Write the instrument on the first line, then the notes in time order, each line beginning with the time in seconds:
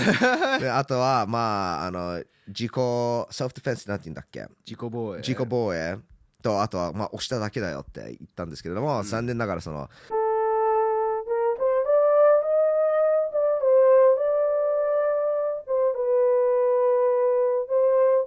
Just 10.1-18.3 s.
horn
10.10 A4
11.27 A#4
11.59 C5
11.85 D5
12.42 D#5
13.32 D5
13.60 C5
14.16 D5
15.66 C5
15.94 B4
17.68 C5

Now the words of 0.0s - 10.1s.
であとは、まあ、あの、自己、セルフディフェンスなんて言うんだっけ？自己防衛。自己防衛。と、あとは、まあ、押しただけだよって言ったんですけれども、残念ながらその